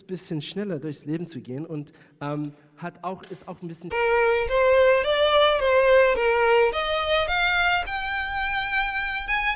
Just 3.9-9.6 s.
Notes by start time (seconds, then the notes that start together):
3.91 A#4
4.48 C5
5.04 D5
5.59 C5
6.15 A#4
6.72 D#5
7.27 F5
7.86 G5
9.27 G#5